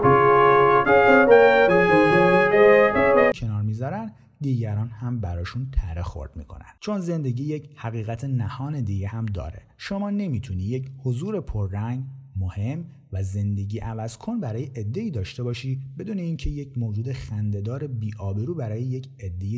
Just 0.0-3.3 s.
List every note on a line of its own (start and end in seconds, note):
0.00 0.85 C#3
0.00 0.86 F4
0.00 0.83 G#4
0.00 0.85 C#5
0.84 1.06 C#4
0.84 1.26 G#4
0.84 1.88 C#5
0.84 1.27 F5
1.07 1.27 C4
1.26 1.67 A#3
1.26 1.68 A#4
1.26 1.68 G5
1.67 1.88 F3
1.67 3.32 G#4
1.67 2.50 G#5
1.88 2.09 D#3
1.88 2.09 C5
2.09 2.31 F3
2.09 2.50 C#5
2.31 2.51 F#3
2.50 2.93 G#3
2.50 2.91 C5
2.50 2.92 D#5
2.91 3.13 C#4
2.91 3.32 C#5
2.91 3.15 E5
3.13 3.32 B3
3.13 3.32 D#5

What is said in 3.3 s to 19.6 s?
کنار می‌ذارن دیگران هم براشون تره خورد می‌کنن. چون زندگی یک حقیقت نهان دیگه هم داره. شما نمی‌تونی یک حضور پررنگ مهم و زندگی عوض کن برای عده داشته باشی بدون اینکه یک موجود خندهدار بیآبرو برای یک عده